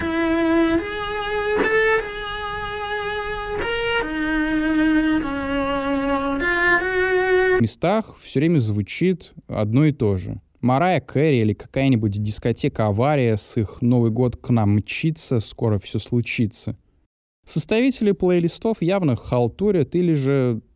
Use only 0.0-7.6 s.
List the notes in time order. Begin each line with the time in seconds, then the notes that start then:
0.00 E4
0.78 G#4
1.63 A4
1.99 G#4
3.62 A#4
4.01 D#4
5.22 C#4
6.40 F4
6.80 F#4